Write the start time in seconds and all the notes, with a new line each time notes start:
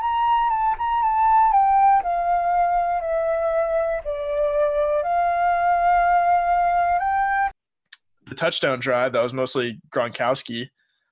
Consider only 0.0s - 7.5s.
0.00 A#5
0.50 A5
0.78 A#5
1.02 A5
1.51 G5
2.02 F5
3.01 E5
4.04 D5
5.02 F5
6.99 G5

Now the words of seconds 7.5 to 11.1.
the touchdown drive. That was mostly Gronkowski.